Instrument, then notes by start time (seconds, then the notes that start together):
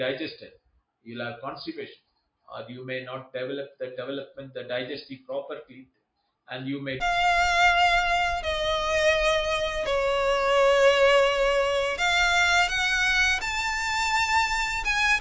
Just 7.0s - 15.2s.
violin
7.00 F5
8.43 D#5
9.85 C#5
11.97 F5
12.68 F#5
13.41 A5
14.84 G#5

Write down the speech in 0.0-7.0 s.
digested. You'll have constipation, or you may not develop the development, the digestive property, and you may